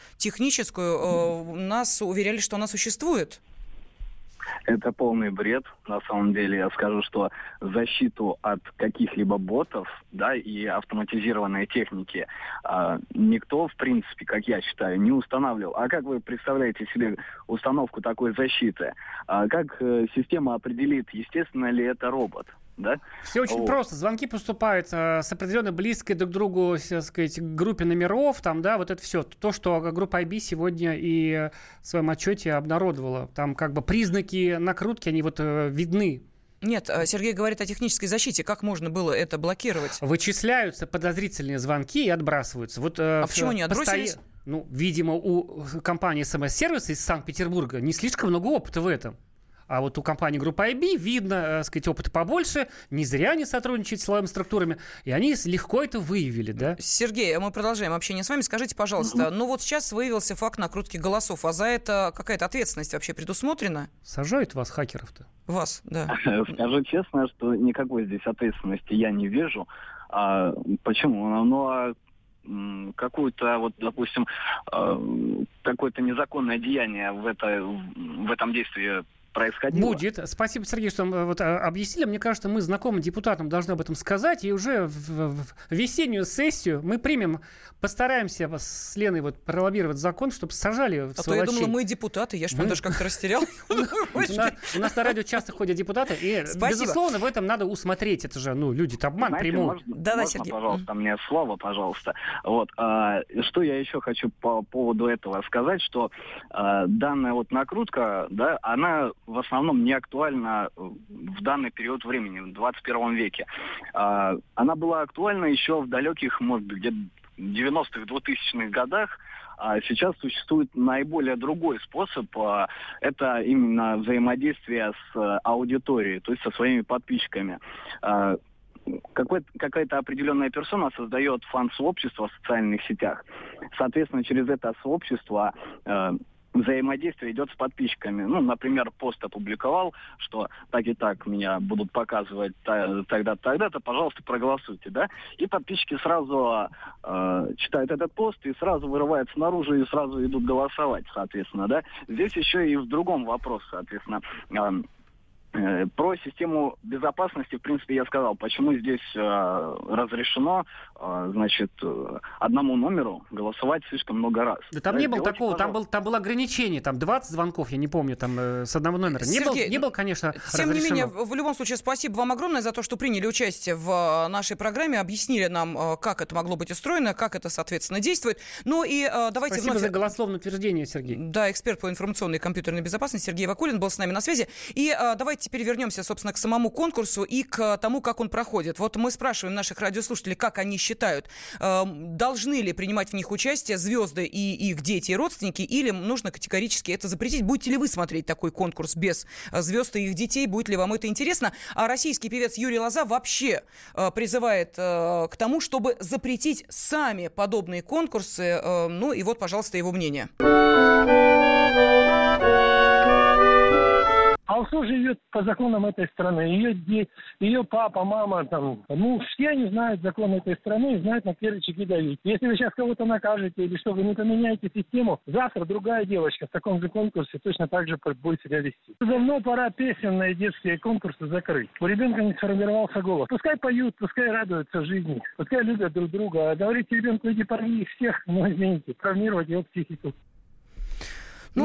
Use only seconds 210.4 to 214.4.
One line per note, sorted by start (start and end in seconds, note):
210.40 210.75 D4
210.40 210.73 F#4
210.40 211.05 A4
210.40 211.06 F#5
210.73 211.06 C4
210.73 211.06 E4
211.05 212.38 B3
211.05 211.72 D4
211.05 211.38 B4
211.05 212.38 G5
211.39 211.72 C#5
211.72 212.05 B3
211.72 212.40 D5
212.06 212.39 E4
212.39 213.03 A#3
212.39 213.37 F#4
212.39 213.38 C#5
212.39 213.05 F#5
213.03 213.69 B3
213.03 213.71 D5
213.37 214.03 G4
213.37 214.04 B4
213.70 214.36 C#4
213.70 214.36 E5
214.05 214.36 A4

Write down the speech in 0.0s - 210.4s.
техническую? Э, нас уверяли, что она существует. Это полный бред. На самом деле я скажу, что защиту от каких-либо ботов да, и автоматизированной техники э, никто, в принципе, как я считаю, не устанавливал. А как вы представляете себе установку такой защиты? А как э, система определит, естественно ли это робот? Да? Все очень вот. просто. Звонки поступают э, с определенной близкой друг к другу, так сказать, группе номеров, там, да, вот это все. То, что группа IB сегодня и в своем отчете обнародовала. Там как бы признаки накрутки, они вот э, видны. Нет, э, Сергей говорит о технической защите. Как можно было это блокировать? Вычисляются подозрительные звонки и отбрасываются. Вот, а почему они отбросились? Постоя... Ну, видимо, у компании СМС-сервиса из Санкт-Петербурга не слишком много опыта в этом. А вот у компании группа IB видно, так э, сказать, опыта побольше, не зря они сотрудничают с силовыми структурами, и они легко это выявили, да? Сергей, мы продолжаем общение с вами. Скажите, пожалуйста, ну вот сейчас выявился факт накрутки голосов, а за это какая-то ответственность вообще предусмотрена? Сажают вас хакеров-то? Вас, да. Скажу честно, что никакой здесь ответственности я не вижу. А, почему? Ну, а какую-то, вот, допустим, э, какое-то незаконное деяние в, это, в этом действии происходило. Будет. Спасибо, Сергей, что э, вот, э, объяснили. Мне кажется, мы знакомым депутатам должны об этом сказать. И уже в, в весеннюю сессию мы примем, постараемся с Леной вот пролоббировать закон, чтобы сажали А то я думала, мы депутаты. Я же прям даже как-то растерял. У нас на радио часто ходят депутаты. И, безусловно, в этом надо усмотреть. Это же, ну, люди-то обман прямой. Да-да, Сергей. пожалуйста, мне слово, пожалуйста. Вот. А, что я еще хочу по поводу этого сказать, что а, данная вот накрутка, да, она в основном не актуальна в данный период времени, в 21 веке. А, она была актуальна еще в далеких, может быть, где-то 90-х, 2000-х годах, а сейчас существует наиболее другой способ. А, это именно взаимодействие с аудиторией, то есть со своими подписчиками. А, какая-то определенная персона создает фан-сообщество в социальных сетях. Соответственно, через это сообщество взаимодействие идет с подписчиками. Ну, например, пост опубликовал, что так и так меня будут показывать тогда-то, тогда-то, пожалуйста, проголосуйте, да? И подписчики сразу э, читают этот пост и сразу вырываются наружу и сразу идут голосовать, соответственно, да? Здесь еще и в другом вопрос, соответственно. Э, про систему безопасности, в принципе, я сказал, почему здесь э, разрешено, э, значит, э, одному номеру голосовать слишком много раз. Да там да, не было такого, там, был, там было ограничение, там 20 звонков, я не помню, там э, с одного номера. Не, Сергей, был, не был, конечно, Тем разрешено. не менее, в любом случае, спасибо вам огромное за то, что приняли участие в нашей программе, объяснили нам, э, как это могло быть устроено, как это, соответственно, действует. Ну и э, давайте Спасибо вновь... за голословное утверждение, Сергей. Да, эксперт по информационной и компьютерной безопасности Сергей Вакулин был с нами на связи. И э, давайте давайте теперь вернемся, собственно, к самому конкурсу и к тому, как он проходит. Вот мы спрашиваем наших радиослушателей, как они считают, э, должны ли принимать в них участие звезды и их дети и родственники, или нужно категорически это запретить? Будете ли вы смотреть такой конкурс без э, звезд и их детей? Будет ли вам это интересно? А российский певец Юрий Лоза вообще э, призывает к тому, чтобы запретить сами подобные конкурсы. Ну и вот, пожалуйста, его мнение.